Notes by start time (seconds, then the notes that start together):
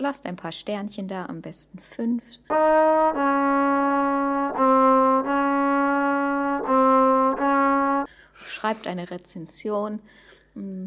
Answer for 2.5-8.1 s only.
2.50 D#4
3.14 C#4
4.57 C4
5.24 C#4
6.66 C4
7.37 C#4